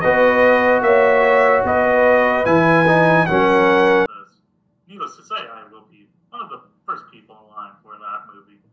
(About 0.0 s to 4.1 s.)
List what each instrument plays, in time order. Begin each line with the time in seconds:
0.00 tuba B3, trombone F#4, horn B4, trumpet D#5
0.81 tuba A#3, horn C#5, trumpet E5
1.64 tuba B3, horn B4, trumpet D#5
2.45 tuba E3, trombone E4, trumpet G#5
2.87 trombone D#4
3.26 tuba F#3, trombone C#4, horn A#4, trumpet F#5